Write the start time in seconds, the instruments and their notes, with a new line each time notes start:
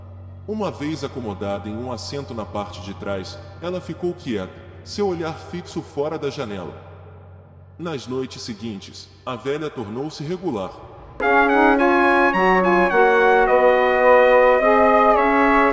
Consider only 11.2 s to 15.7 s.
11.20 saxophone C#4, bassoon C#4, flute G#4, trumpet F5
11.48 saxophone D#4, trumpet F#5
11.76 saxophone F4, flute C#5, trumpet G#5
12.33 bassoon F#3, saxophone F#4, trumpet A#5
12.61 saxophone F4, trumpet G#5
12.90 bassoon A#3, saxophone F#4, trumpet F#5
13.47 bassoon B3, flute B4, trumpet D#5
14.59 bassoon C4, saxophone G#4, flute D#5
15.15 bassoon C#4, flute C#5, trumpet E5